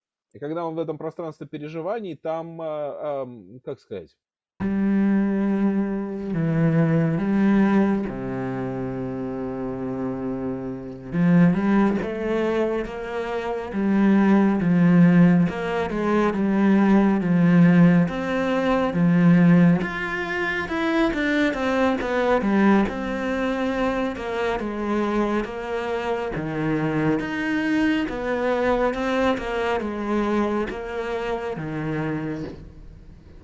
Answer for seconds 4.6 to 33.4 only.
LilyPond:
\new Staff \with { instrumentName = "cello" } { \time 4/4 \tempo 4 = 69 g2 e4 g4 | c2.~ c8 f8 | g8 a4 ais4 g4 f8~ | f8 ais8 gis8 g4 f4 c'8~ |
c'8 f4 f'4 e'8 d'8 c'8 | b8 g8 c'4. ais8 gis4 | ais4 dis4 dis'4 b4 | c'8 ais8 gis4 ais4 dis4 | }